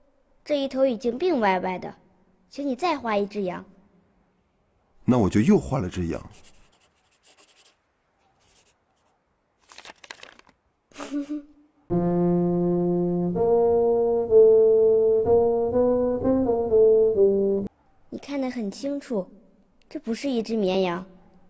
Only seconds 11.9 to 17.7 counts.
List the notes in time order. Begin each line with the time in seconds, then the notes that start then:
11.90 F3
13.35 A#3
14.28 A3
15.25 A#3
15.72 B3
16.23 C4
16.45 A#3
16.69 A3
17.15 G3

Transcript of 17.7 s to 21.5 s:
你看得很清楚，这不是一只绵羊，